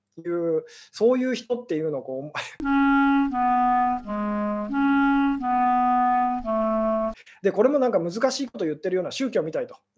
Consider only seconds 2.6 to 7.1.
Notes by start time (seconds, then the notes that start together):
2.60 C#4
3.29 B3
4.04 G#3
4.69 C#4
5.38 B3
6.42 A3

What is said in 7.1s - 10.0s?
で、これもなんか難しいこと言ってるような宗教みたいと。